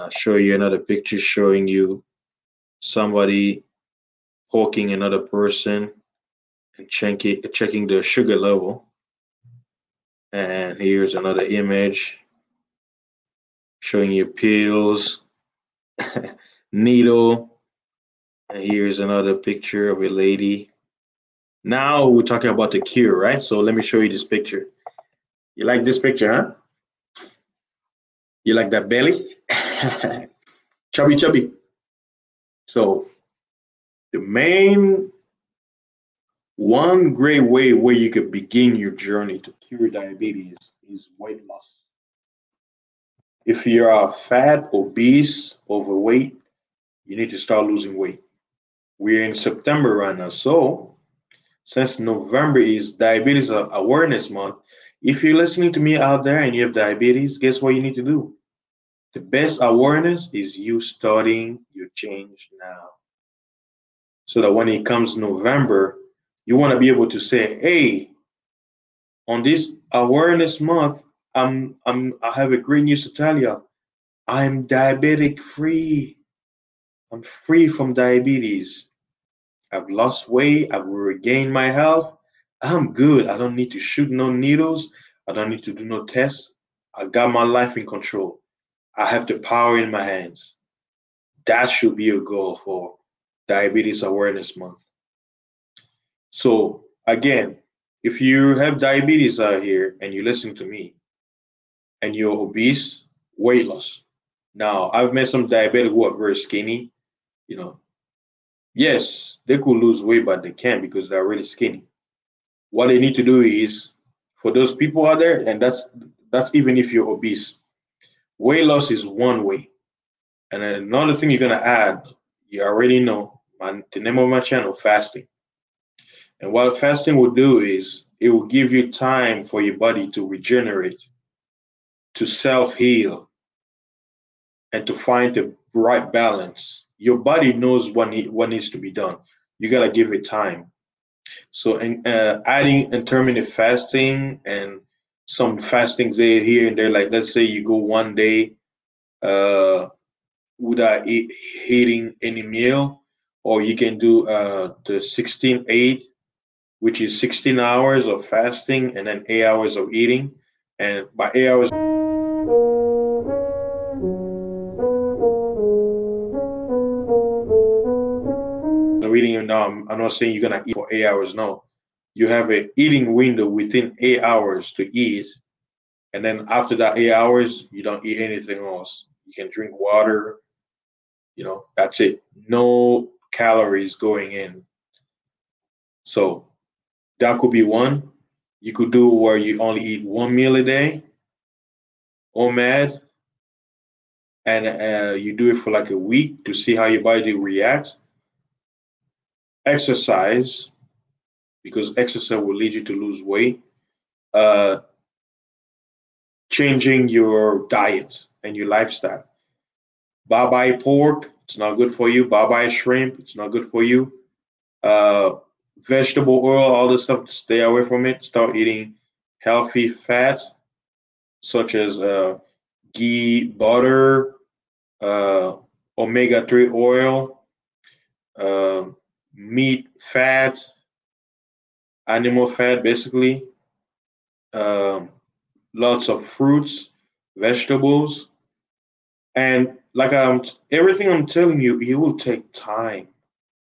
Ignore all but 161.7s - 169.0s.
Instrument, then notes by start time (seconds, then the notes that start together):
tuba
161.70 D#4
162.47 A#3
163.26 C#4
164.00 F#3
164.78 B3
165.19 A#3
165.55 G#3
166.32 C#4
166.68 B3
167.07 A#3
167.48 A3
167.84 B3
168.25 C#4
168.62 D#4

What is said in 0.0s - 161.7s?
I'll show you another picture showing you somebody poking another person and checking checking the sugar level. And here's another image showing you pills, needle. And here's another picture of a lady. Now we're talking about the cure, right? So let me show you this picture. You like this picture, huh? You like that belly? chubby, chubby. So the main one great way where you could begin your journey to cure diabetes is weight loss. If you are fat, obese, overweight, you need to start losing weight. We're in September right now, so since November is Diabetes Awareness Month, if you're listening to me out there and you have diabetes, guess what you need to do? The best awareness is you starting your change now. So that when it comes November, you want to be able to say, hey, on this awareness month, I'm I'm I have a great news to tell you. I'm diabetic free. I'm free from diabetes. I've lost weight. I've regained my health. I'm good. I don't need to shoot no needles. I don't need to do no tests. I got my life in control. I have the power in my hands. That should be a goal for Diabetes Awareness Month. So, again, if you have diabetes out here and you listen to me and you're obese, weight loss. Now, I've met some diabetic who are very skinny, you know. Yes, they could lose weight, but they can't because they're really skinny. What they need to do is for those people out there, and that's that's even if you're obese, weight loss is one way. And another thing you're gonna add, you already know my, the name of my channel, fasting. And what fasting will do is it will give you time for your body to regenerate, to self heal, and to find the right balance. Your body knows what, need, what needs to be done. You got to give it time. So, uh, adding intermittent fasting and some fastings here and there, like let's say you go one day uh, without eat, eating any meal, or you can do uh, the 16 8 which is 16 hours of fasting and then eight hours of eating. And by eight hours